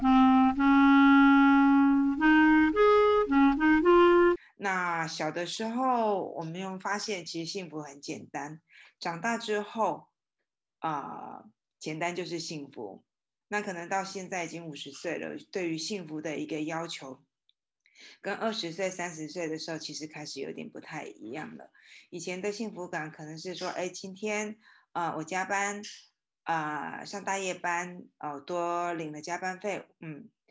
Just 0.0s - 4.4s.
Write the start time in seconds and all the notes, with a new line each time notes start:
0.00 C4
0.56 C#4
2.17 D#4
2.72 G#4
3.27 C#4
3.56 D#4
3.81 F4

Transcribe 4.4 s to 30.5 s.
那小的时候，我们又发现其实幸福很简单。长大之后，啊，简单就是幸福。那可能到现在已经五十岁了，对于幸福的一个要求，跟二十岁、三十岁的时候其实开始有点不太一样了。以前的幸福感可能是说，哎，今天啊，我加班啊，上大夜班哦，多领了加班费，嗯。